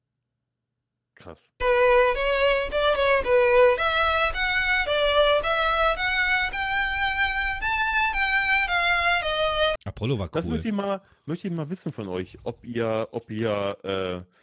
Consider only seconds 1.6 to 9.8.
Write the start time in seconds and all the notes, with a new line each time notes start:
1.60 B4
2.14 C#5
2.71 D5
2.95 C#5
3.24 B4
3.77 E5
4.33 F#5
4.86 D5
5.43 E5
5.96 F#5
6.52 G5
7.60 A5
8.13 G5
8.67 F5
9.22 D#5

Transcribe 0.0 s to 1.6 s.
Krass.